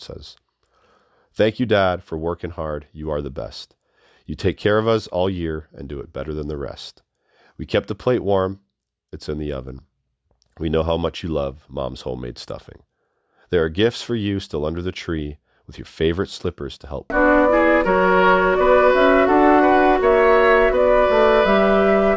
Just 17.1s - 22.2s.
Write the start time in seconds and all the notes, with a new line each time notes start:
17.10 B3 D4 F#4 D5
17.48 E4 G#4
17.83 F#3 F#4 A#4 C#5
18.55 B3 B4 D5
18.94 C#4 E5
19.26 D4 A4 F#5
19.61 B4
20.00 A#3 C#5 E5
20.70 B3 B4 D5
21.10 A3
21.44 G3 G4 E5